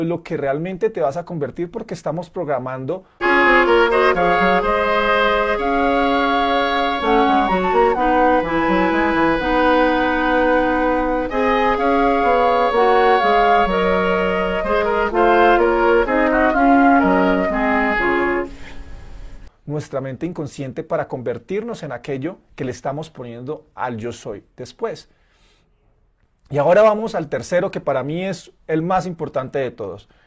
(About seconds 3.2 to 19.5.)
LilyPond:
<<
  \new Staff \with { instrumentName = "flute" } { \time 4/4 \tempo 4 = 126 cis''4. dis''8 f''4 dis''4~ | dis''4 f''2. | fis''4 ais''16 a''16 ais''8 fis''4 gis''4~ | gis''4 fis''2.~ |
fis''4 gis''4 f''2 | fis''4 f''4 dis''2~ | dis''4 f''4 cis''4 dis''4 | f''4 dis''2 cis''4 | }
  \new Staff \with { instrumentName = "oboe" } { \time 4/4 gis'4 ais'8 c''8 cis''4 c''4~ | c''4 cis''2.~ | cis''2 b'2~ | b'1~ |
b'4 dis''4 cis''2~ | cis''1 | c''8 ais'8 c''4 ais'4 gis'8 fis'8 | f'4 ais'4 gis'2 | }
  \new Staff \with { instrumentName = "clarinet" } { \time 4/4 f'4. fis'8 gis'2~ | gis'1 | cis'4 fis'4 dis'4 e'4~ | e'4 dis'2.~ |
dis'4 gis'2. | fis'4 gis'4 ais'2 | gis'4 f'2 dis'4 | cis'2 c'4 f'4 | }
  \new Staff \with { instrumentName = "bassoon" } { \time 4/4 cis'8 c'8 ais4 f8 fis8 gis4~ | gis4 cis'2. | a8 gis8 fis8 ais8 b4 e8 fis8 | gis8 e8 b2.~ |
b4 c'4 cis'4 b4 | ais4 gis4 fis2 | gis4 a4 ais4 c'4 | cis'4 fis4 gis4 cis4 | }
>>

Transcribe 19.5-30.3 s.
nuestra mente inconsciente para convertirnos en aquello que le estamos poniendo al yo soy después. Y ahora vamos al tercero que para mí es el más importante de todos.